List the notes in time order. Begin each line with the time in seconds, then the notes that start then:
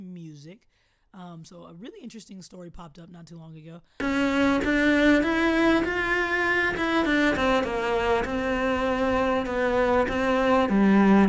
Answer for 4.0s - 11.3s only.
4.00 C#4
4.64 D4
5.22 E4
5.84 F4
6.76 E4
7.05 D4
7.36 C4
7.63 A#3
8.25 C4
9.46 B3
10.08 C4
10.69 G3